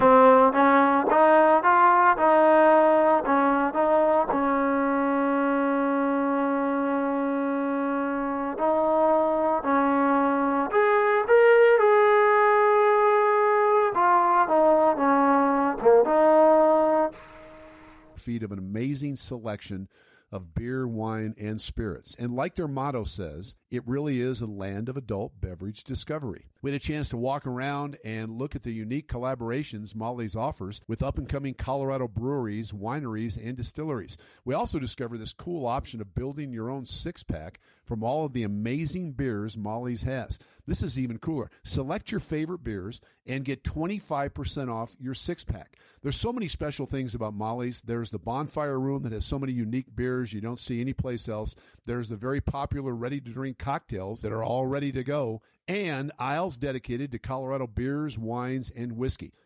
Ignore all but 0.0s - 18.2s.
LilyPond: \new Staff \with { instrumentName = "trombone" } { \time 4/4 \tempo 4 = 112 c'4 cis'4 dis'4 f'4 | dis'2 cis'4 dis'4 | cis'1~ | cis'1 |
dis'2 cis'2 | gis'4 ais'4 gis'2~ | gis'2 f'4 dis'4 | cis'4. ais8 dis'2 | }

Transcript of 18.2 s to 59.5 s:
feet of an amazing selection of beer, wine, and spirits. And like their motto says, it really is a land of adult beverage discovery. We had a chance to walk around and look at the unique collaborations Molly's offers with up and coming Colorado breweries, wineries, and distilleries. We also discovered this cool option of building your own six pack from all of the amazing beers Molly's has. This is even cooler. Select your favorite beers and get 25% off your six pack. There's so many special things about Molly's. There's the bonfire room that has so many unique beers you don't see anyplace else. There's the very popular ready to drink cocktails that are all ready to go and aisles dedicated to Colorado beers, wines, and whiskey.